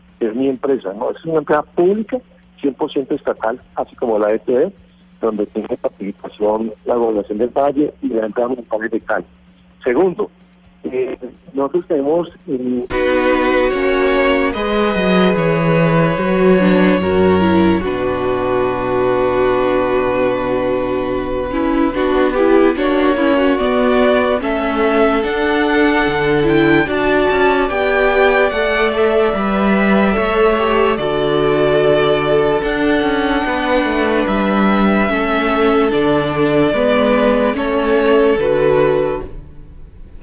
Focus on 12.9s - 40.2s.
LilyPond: <<
  \new Staff \with { instrumentName = "violin" } { \time 4/4 \tempo 4 = 73 b'4 cis''4 dis''4 cis''4~ | cis''2 b'2~ | b'1 | cis''4 d''4 e''4 fis''4~ |
fis''8 g''8 a''4 g''4 fis''8 e''8~ | e''2 d''2 | fis''2 e''2 | d''2 cis''4 b'4 | }
  \new Staff \with { instrumentName = "violin" } { \time 4/4 fis'2 b'2~ | b'4 ais'4 fis'2~ | fis'2~ fis'8 e'8 fis'8 g'8 | fis'8 e'16 fis'4~ fis'16 a'2~ |
a'4 d''2.~ | d''4 cis''4 a'2~ | a'4 b'2 a'4~ | a'4 b'4 a'2 | }
  \new Staff \with { instrumentName = "viola" } { \time 4/4 dis'4 cis'4 gis'2 | fis'8 d'8 fis'8 e'8 d'2~ | d'2~ d'8 cis'8 d'8 e'8 | d'8 cis'8 b4 cis'4 d'4~ |
d'8 e'8 fis'4 g'4 a'4 | b'4 a'8 g'8 fis'2 | d'2. cis'4 | d'4 b4 cis'4 fis'4 | }
  \new Staff \with { instrumentName = "cello" } { \time 4/4 b4 ais4 gis8 fis8 e4 | fis4 fis,4 b,2~ | b,2. b4 | ais4 b4 a4 d'4 |
d4 d'8 cis'8 b4 a4 | g4 a4 d2 | d'8 cis'8 b8 a8 g4 a4 | d4 gis4 a4 d4 | }
>>